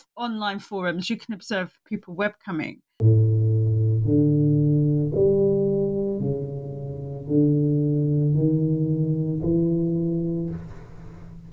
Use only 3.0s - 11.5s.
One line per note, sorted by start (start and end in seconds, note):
3.00 4.05 A2
4.05 5.12 D3
5.15 6.19 G3
6.19 7.27 C#3
7.27 8.34 D3
8.34 9.41 D#3
9.42 10.50 E3